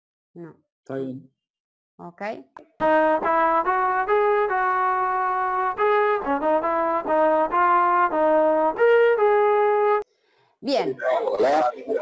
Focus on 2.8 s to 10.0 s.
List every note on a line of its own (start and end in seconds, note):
2.80 3.21 D#4
3.24 3.65 E4
3.65 4.07 F#4
4.07 4.49 G#4
4.49 5.77 F#4
5.78 6.20 G#4
6.24 6.41 C#4
6.41 6.62 D#4
6.62 7.04 E4
7.07 7.50 D#4
7.51 8.11 F4
8.11 8.75 D#4
8.77 9.17 A#4
9.17 10.02 G#4